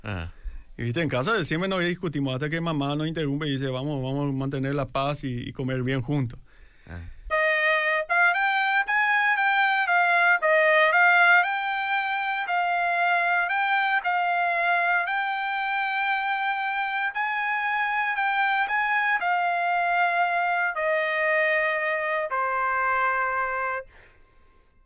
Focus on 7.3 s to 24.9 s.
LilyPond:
\new Staff \with { instrumentName = "trumpet" } { \time 4/4 \tempo 4 = 116 dis''4. f''8 g''4 gis''4 | g''4 f''4 dis''4 f''4 | g''2 f''2 | g''4 f''2 g''4~ |
g''2. gis''4~ | gis''4 g''4 gis''4 f''4~ | f''2 dis''2~ | dis''4 c''2. | }